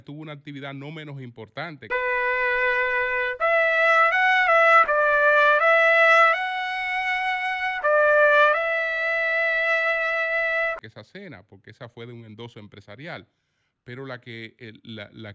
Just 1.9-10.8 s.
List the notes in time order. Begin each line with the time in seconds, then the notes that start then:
1.90 B4
3.39 E5
4.11 F#5
4.47 E5
4.87 D5
5.59 E5
6.33 F#5
7.82 D5
8.53 E5